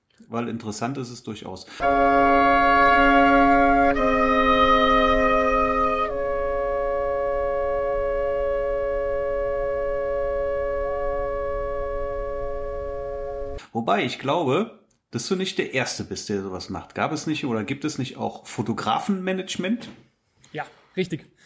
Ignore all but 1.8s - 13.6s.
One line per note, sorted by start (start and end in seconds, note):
1.80 2.88 C#3
1.80 13.58 G#4
1.80 3.94 C#5
1.80 3.94 F5
2.90 3.96 C#4
3.94 6.09 C4
3.94 6.08 D#5
3.94 6.09 D#5
6.08 13.58 C#4
6.08 13.58 C#5
6.08 13.58 F5